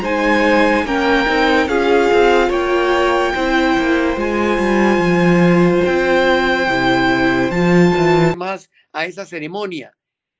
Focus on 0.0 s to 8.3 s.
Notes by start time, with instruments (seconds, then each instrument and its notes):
0.00 cello G#3, viola D#4, violin C5 G#5
0.83 cello A#3, viola C#4, violin A#4 G5
1.25 cello C4, viola D#4
1.67 cello C#4, viola F4, violin G#4 F5
2.13 cello C4
2.48 cello A#3, violin C#5 G5
3.34 cello C4, viola E4, violin C5
3.77 cello A#3
4.16 cello G#3, viola F4, violin G#5
4.58 cello G3
4.97 cello F3
5.84 cello C4, violin G5
6.67 cello C3, viola E4
7.50 cello F3, viola F4, violin A5
7.97 cello E3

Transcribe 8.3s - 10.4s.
más a esa ceremonia.